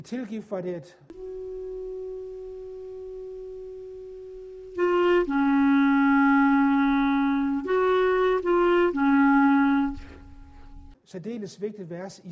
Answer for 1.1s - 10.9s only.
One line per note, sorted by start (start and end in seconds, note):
1.10 4.75 F#4
4.75 5.25 F4
5.26 7.65 C#4
7.65 8.40 F#4
8.42 8.92 F4
8.92 9.93 C#4